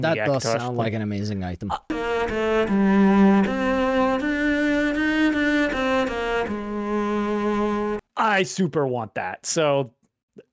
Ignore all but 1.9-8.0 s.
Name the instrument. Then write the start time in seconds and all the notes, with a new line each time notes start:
cello
1.90 A#3
2.29 A3
2.68 G3
3.46 C4
4.20 D4
4.95 D#4
5.33 D4
5.72 C4
6.07 A#3
6.47 G#3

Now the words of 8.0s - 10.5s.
I super want that. So